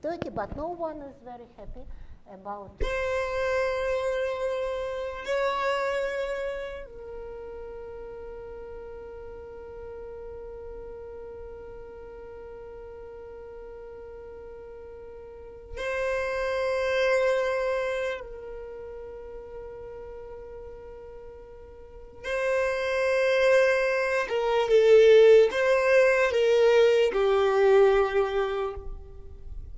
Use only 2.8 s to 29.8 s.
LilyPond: \new Staff \with { instrumentName = "violin" } { \time 4/4 \tempo 4 = 74 c''2. cis''4~ | cis''4 ais'2.~ | ais'1~ | ais'1 |
c''2. ais'4~ | ais'1 | c''2~ c''8 ais'8 a'4 | c''4 ais'4 g'2 | }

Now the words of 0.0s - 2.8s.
Turkey, but no one is very happy about